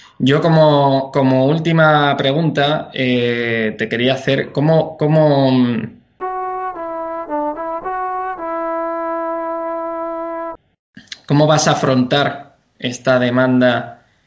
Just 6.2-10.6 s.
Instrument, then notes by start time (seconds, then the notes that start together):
trombone
6.20 F#4
6.75 E4
7.28 D4
7.55 E4
7.84 F#4
8.37 E4